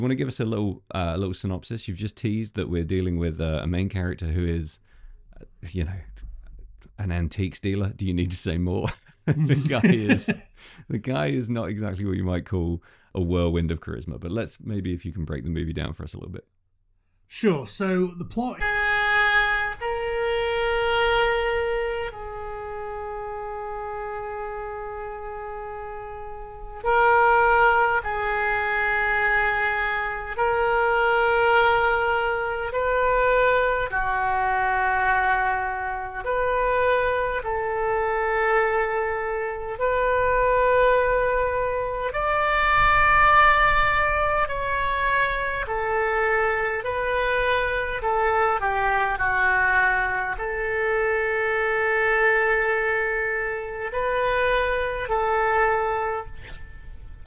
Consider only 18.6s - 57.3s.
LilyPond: \new Staff \with { instrumentName = "oboe" } { \time 4/4 \tempo 4 = 51 gis'4 ais'2 gis'4~ | gis'2. ais'4 | gis'2 ais'2 | b'4 fis'2 b'4 |
a'2 b'2 | d''2 cis''4 a'4 | b'4 a'8 g'8 fis'4 a'4~ | a'2 b'4 a'4 | }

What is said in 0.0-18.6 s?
you want to give us a little uh, little synopsis? You've just teased that we're dealing with uh, a main character who is you know, an antiques dealer. Do you need to say more? the guy is the guy is not exactly what you might call a whirlwind of charisma. But let's maybe if you can break the movie down for us a little bit. Sure. So the plot